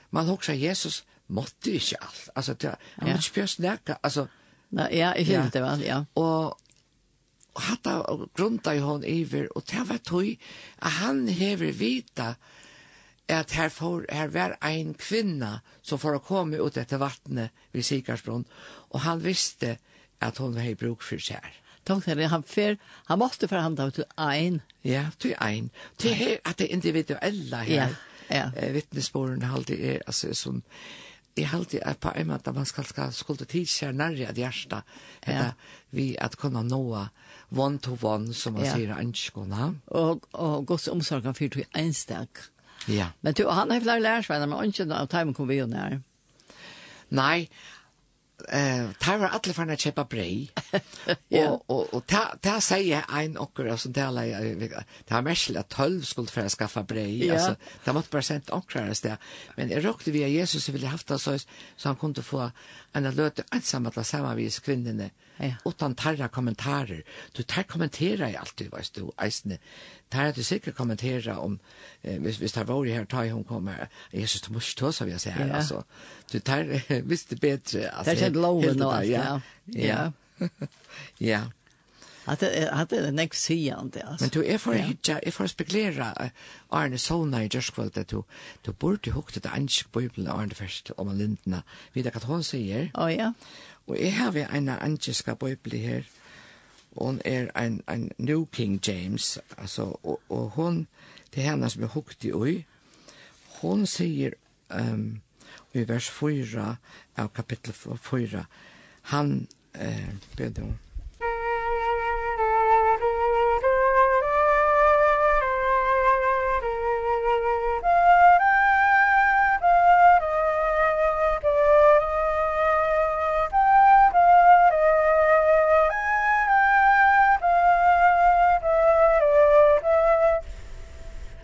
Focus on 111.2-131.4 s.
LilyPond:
\new Staff \with { instrumentName = "flute" } { \time 4/4 \tempo 4 = 100 ais'2 a'4 ais'4 | c''4 d''2 c''4~ | c''4 ais'2 f''4 | g''2 f''4 dis''4~ |
dis''4 d''4 dis''2~ | dis''8 g''4 f''4 dis''4.~ | dis''8 gis''4 g''4. f''4~ | f''4 e''4 d''4 e''4 | }